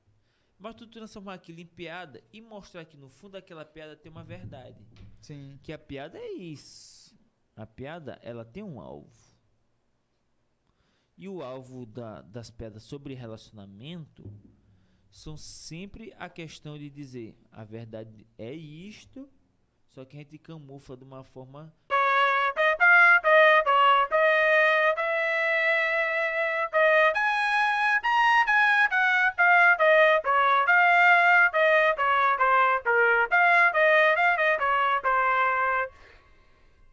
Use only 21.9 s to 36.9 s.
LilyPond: \new Staff \with { instrumentName = "trumpet" } { \time 4/4 \tempo 4 = 137 cis''4. dis''8 f''4 dis''4 | cis''4 dis''2 e''4~ | e''2. dis''4 | gis''2 ais''4 gis''4 |
fis''4 f''4 dis''4 cis''4 | f''2 dis''4 cis''4 | c''4 ais'4 f''4 dis''4 | f''8 dis''8 cis''4 c''2 | }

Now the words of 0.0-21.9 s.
Mas tu transformar aquilo em piada e mostrar que no fundo daquela piada tem uma verdade. Sim. Que a piada é isso. A piada, ela tem um alvo. E o alvo da- das piadas sobre relacionamento são sempre a questão de dizer a verdade é isto, só que a gente camufla de uma forma